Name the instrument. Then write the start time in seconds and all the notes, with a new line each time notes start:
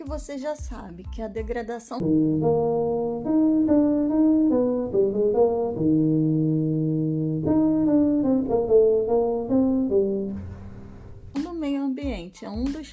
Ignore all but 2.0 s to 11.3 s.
tuba
2.00 D#3
2.41 A#3
3.25 D#4
3.68 D4
4.09 D#4
4.50 B3
4.92 G3
5.12 G#3
5.33 A#3
5.76 D#3
7.46 D#4
7.86 D4
8.23 C4
8.49 A#3
8.67 A3
9.07 A#3
9.48 C4
9.90 G3